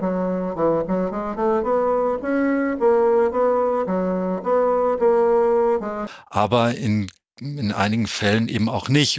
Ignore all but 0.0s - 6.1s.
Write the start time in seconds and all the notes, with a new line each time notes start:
0.00 F#3
0.55 E3
0.87 F#3
1.10 G#3
1.35 A3
1.62 B3
2.21 C#4
2.79 A#3
3.31 B3
3.86 F#3
4.43 B3
4.99 A#3
5.80 G#3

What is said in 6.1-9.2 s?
aber in, in einigen Fällen eben auch nicht.